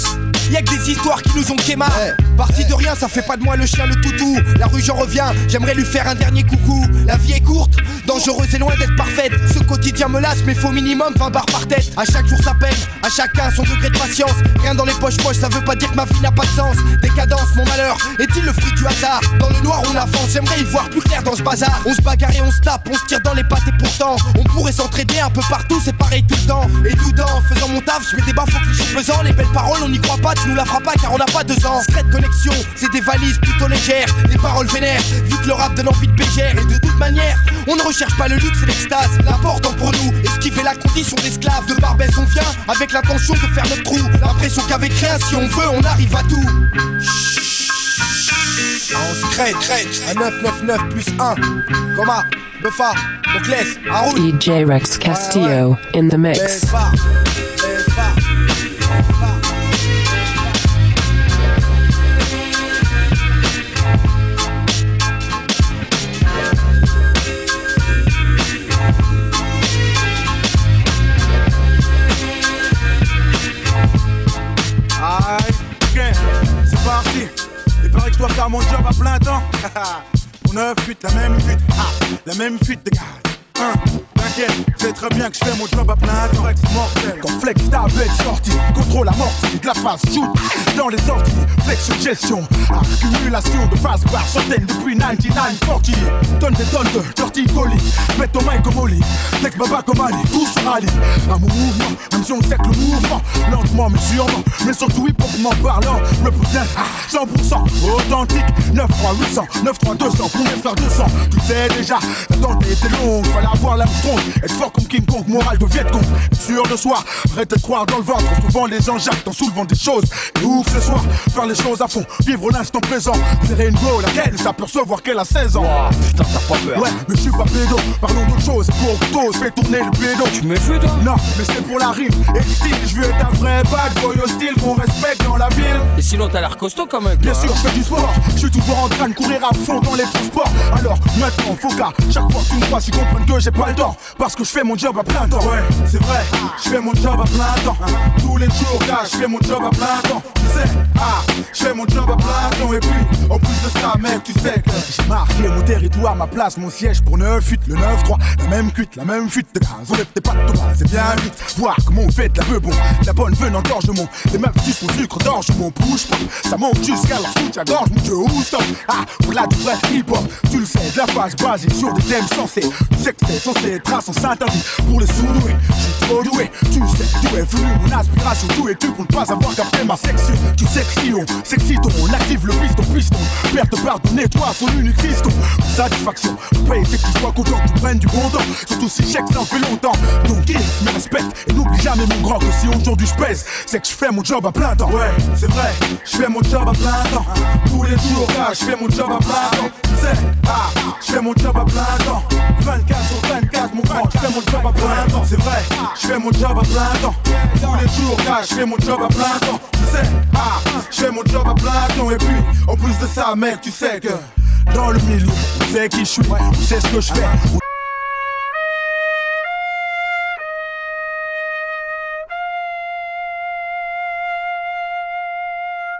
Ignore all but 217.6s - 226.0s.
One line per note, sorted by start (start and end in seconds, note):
217.60 218.52 C#5
218.52 219.44 D#5
219.44 220.37 F5
220.38 222.25 D#5
222.29 225.99 F5